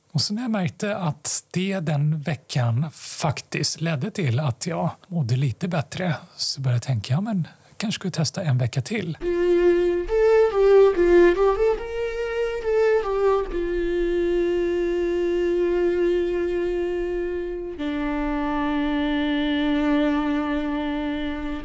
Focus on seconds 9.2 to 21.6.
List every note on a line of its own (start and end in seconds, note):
9.22 10.07 F4
10.08 10.51 A4
10.51 10.93 G4
10.95 11.35 F4
11.35 11.56 G4
11.56 11.77 A4
11.78 12.62 A#4
12.62 13.02 A4
13.02 13.45 G4
13.52 17.77 F4
17.77 21.63 D4